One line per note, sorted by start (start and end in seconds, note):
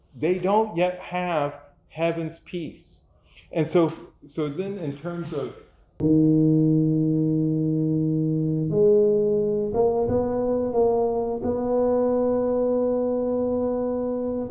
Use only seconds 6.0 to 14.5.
6.00 8.70 D#3
8.70 9.72 G#3
9.73 10.08 A#3
10.08 10.72 B3
10.72 11.40 A#3
11.42 14.49 B3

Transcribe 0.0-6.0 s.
they don't yet have heaven's peace. And so, so then, in terms of